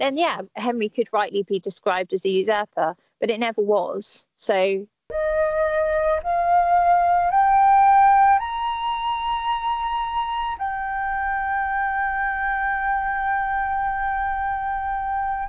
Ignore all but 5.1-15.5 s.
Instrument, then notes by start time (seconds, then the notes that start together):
flute
5.10 D#5
6.23 F5
7.30 G5
8.39 A#5
10.57 G5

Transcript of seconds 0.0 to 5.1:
then yeah, Henry could rightly be described as a usurper, but it never was. So,